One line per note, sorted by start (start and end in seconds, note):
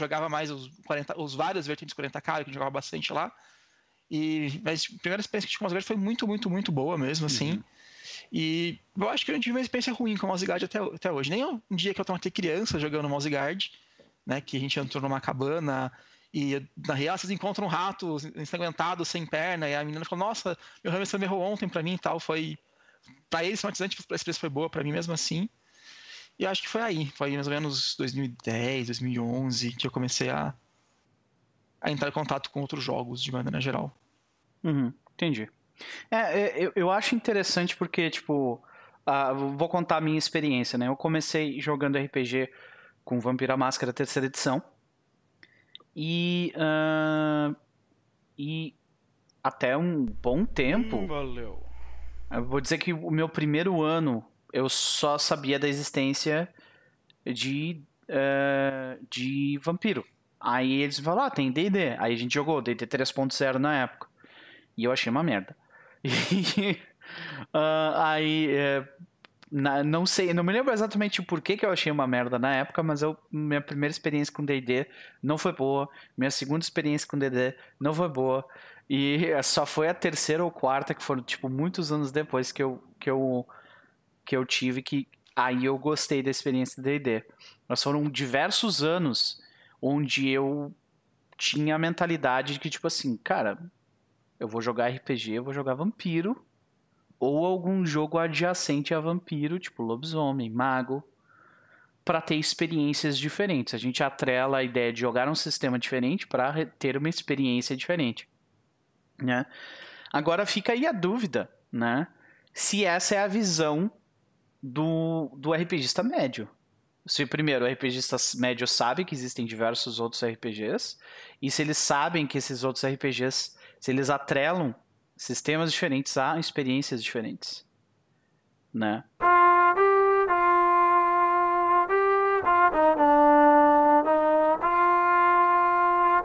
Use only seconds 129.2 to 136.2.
129.21 129.76 F4
129.76 130.28 G4
130.28 131.88 F4
131.88 132.42 G4
132.45 132.72 F4
132.73 132.97 D#4
132.97 134.05 D4
134.05 134.59 D#4
134.62 136.24 F4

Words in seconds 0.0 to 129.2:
jogava mais os, 40, os vários vertentes 40k, que eu jogava bastante lá. E, mas a primeira experiência que tive com Mouse Guard foi muito, muito, muito boa mesmo, assim. Uhum. E eu acho que eu não tive uma experiência ruim com o Mouse Guard até, até hoje. Nem um dia que eu ter criança jogando Mouse Guard, né? Que a gente entrou numa cabana e na real vocês encontram um rato ensanguentado, sem perna, e a menina falou, nossa, meu hamster errou ontem pra mim e tal. Foi. Pra eles, traumatizante, a experiência foi boa, pra mim mesmo assim. E acho que foi aí, foi mais ou menos 2010, 2011 que eu comecei a, a entrar em contato com outros jogos de maneira geral. Uhum, entendi. É, é eu, eu acho interessante porque, tipo, uh, vou contar a minha experiência, né? Eu comecei jogando RPG com Vampira Máscara terceira edição. E, uh, e até um bom tempo. Hum, valeu. Eu vou dizer que o meu primeiro ano eu só sabia da existência de, uh, de vampiro. Aí eles falaram, ah, tem D&D. Aí a gente jogou D&D 3.0 na época. E eu achei uma merda. Uh, aí, uh, na, não sei, não me lembro exatamente o porquê que eu achei uma merda na época, mas eu, minha primeira experiência com D&D não foi boa, minha segunda experiência com D&D não foi boa, e só foi a terceira ou quarta, que foram, tipo, muitos anos depois que eu, que eu, que eu tive, que aí eu gostei da experiência de D&D. Mas foram diversos anos onde eu tinha a mentalidade de que, tipo assim, cara, eu vou jogar RPG, eu vou jogar vampiro, ou algum jogo adjacente a vampiro, tipo lobisomem, mago, para ter experiências diferentes. A gente atrela a ideia de jogar um sistema diferente para ter uma experiência diferente. Né? Agora fica aí a dúvida, né? Se essa é a visão do, do RPGista médio. Se primeiro o RPGista médio sabe que existem diversos outros RPGs, e se eles sabem que esses outros RPGs, se eles atrelam sistemas diferentes a experiências diferentes, né?